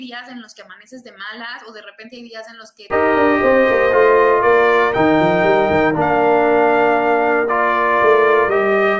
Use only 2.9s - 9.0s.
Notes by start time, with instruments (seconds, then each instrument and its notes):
2.90 tuba D#4, trombone G4, horn A#4, trumpet D#5
3.15 tuba D4
3.41 tuba C4, horn C5
3.69 tuba A#3
3.91 tuba A3, trombone F4
4.41 tuba A#3, horn A#4, trumpet D5
4.93 tuba D#3, trombone D#4, trumpet G5
5.20 tuba F3
5.43 tuba G3
5.70 tuba D#3
5.94 tuba A#3, trombone D4
6.00 trumpet F5
7.48 trombone F4, trumpet D5
8.02 tuba A3
8.47 tuba G3, trombone G4, trumpet D#5